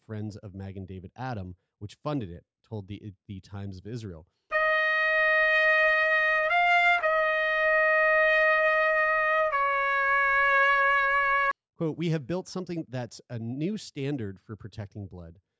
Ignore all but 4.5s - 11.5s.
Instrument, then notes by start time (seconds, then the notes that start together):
trumpet
4.51 D#5
6.49 F5
7.01 D#5
9.51 C#5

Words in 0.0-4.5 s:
Friends of Magen David Adom, which funded it, told the, the Times of Israel,